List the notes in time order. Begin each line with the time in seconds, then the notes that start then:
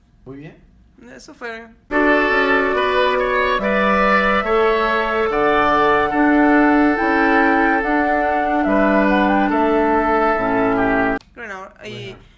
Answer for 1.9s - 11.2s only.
1.90 D4 F#4 A4 D5
2.30 C#4
2.73 B3 B4
3.19 C#5
3.58 G3 B4 D5 E5
4.42 A3 A4 C#5
5.29 D3 D5 F#5
6.09 D4 A4
6.96 C#4 E4 G5
7.82 D4 F#5
8.63 G3 B4 E5
9.08 F#5
9.27 G5
9.49 A3 A4 E5
10.35 A2 C#4
10.76 G4